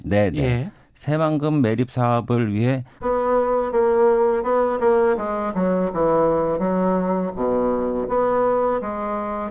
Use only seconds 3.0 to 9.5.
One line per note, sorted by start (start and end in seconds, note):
3.01 3.72 B3
3.72 4.43 A#3
4.43 4.79 B3
4.80 5.16 A#3
5.17 5.53 G#3
5.54 5.90 F#3
5.93 6.58 E3
6.58 7.31 F#3
7.35 8.07 B2
8.08 8.80 B3
8.81 9.51 G#3